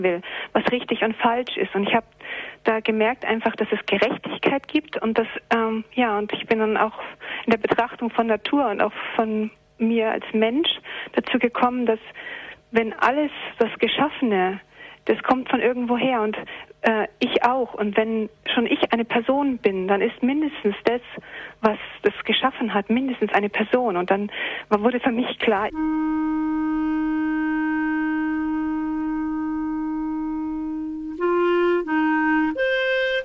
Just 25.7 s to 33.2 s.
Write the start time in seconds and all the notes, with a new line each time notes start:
25.70 D#4
31.18 F4
31.84 D#4
32.55 C5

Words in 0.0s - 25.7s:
will, was richtig und falsch ist. Und ich habe da gemerkt einfach, dass es Gerechtigkeit gibt und das ähm, ja und ich bin dann auch in der Betrachtung von Natur und auch von mir als Mensch dazu gekommen, dass wenn alles das Geschaffene das kommt von irgendwoher und äh, ich auch. Und wenn schon ich eine Person bin, dann ist mindestens das, was das geschaffen hat, mindestens eine Person. Und dann wurde für mich klar,